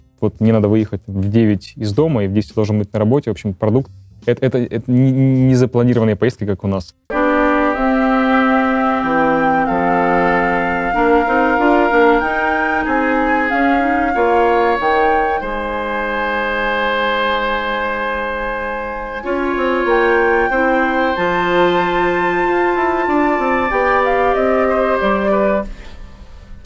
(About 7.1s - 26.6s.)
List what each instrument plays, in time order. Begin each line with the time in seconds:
7.10 bassoon B3, clarinet D4, oboe G4, flute D5
7.74 bassoon C4, clarinet C4, flute E5
9.02 bassoon E3, flute G5
9.65 bassoon F3, oboe A4, flute F5
10.93 bassoon A#3, clarinet D4, oboe A#4
11.26 bassoon C4, clarinet D#4
11.58 bassoon D4, clarinet F4
11.89 bassoon A#3, clarinet D4
12.20 bassoon D#4, clarinet D#4, flute G5
12.84 bassoon C4, oboe G#4, flute G#5
13.49 clarinet C#4, bassoon C#4, flute F5
13.80 clarinet D#4
14.14 bassoon A#3, clarinet F4, oboe C#5
14.78 bassoon D#3, clarinet D#4, flute G5
15.40 bassoon G#3, oboe C5, flute G#5
19.23 bassoon C#4, clarinet F4, oboe C#5
19.56 bassoon C4
19.85 bassoon A#3, flute G5
20.50 bassoon C4, clarinet E4, oboe C5
21.16 bassoon F3, clarinet F4, flute A5
22.43 bassoon F4
22.75 bassoon E4
23.07 bassoon D4, oboe D5
23.38 bassoon C4
23.70 bassoon B3, clarinet G4, flute G5
24.04 flute F5
24.34 bassoon C4, flute D#5
24.68 oboe C5
25.00 bassoon G3, flute D5
25.31 oboe B4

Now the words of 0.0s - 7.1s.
Вот не надо выехать в 9 из дома, и в 10 должен быть на работе. В общем, продукт это, это, это не запланированные поездки, как у нас.